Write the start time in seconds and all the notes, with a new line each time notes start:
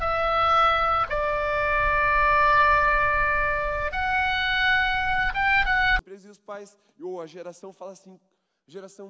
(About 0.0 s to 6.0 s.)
0.00 E5
1.09 D5
3.91 F#5
5.34 G5
5.65 F#5